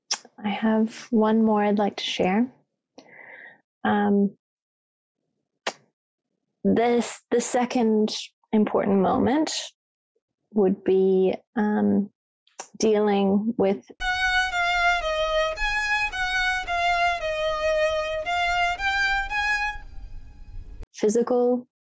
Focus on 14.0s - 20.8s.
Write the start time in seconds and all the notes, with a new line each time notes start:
14.00 F#5
14.52 F5
15.01 D#5
15.56 G#5
16.12 F#5
16.67 F5
17.20 D#5
18.25 F5
18.77 G5
19.29 G#5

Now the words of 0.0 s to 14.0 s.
I have one more I'd like to share. Um, this the second important moment would be um, dealing with